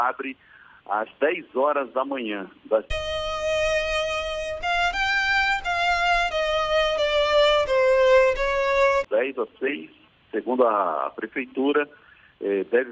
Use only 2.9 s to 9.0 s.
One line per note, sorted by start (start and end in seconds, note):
2.90 4.60 D#5
4.62 4.93 F5
4.93 5.61 G5
5.64 6.31 F5
6.31 6.97 D#5
6.97 7.65 D5
7.66 8.35 C5
8.35 9.04 C#5